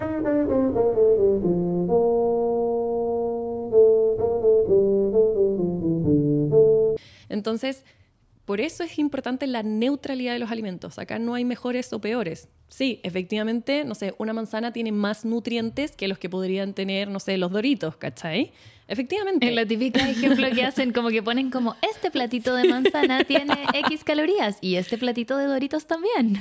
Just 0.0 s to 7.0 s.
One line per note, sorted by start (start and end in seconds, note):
0.00 0.22 D#4
0.25 0.48 D4
0.48 0.71 C4
0.74 0.95 A#3
0.95 1.17 A3
1.17 1.40 G3
1.43 1.87 F3
1.87 3.71 A#3
3.71 4.17 A3
4.18 4.41 A#3
4.41 4.64 A3
4.67 5.12 G3
5.12 5.35 A3
5.35 5.57 G3
5.57 5.80 F3
5.80 6.03 E3
6.04 6.50 D3
6.50 6.97 A3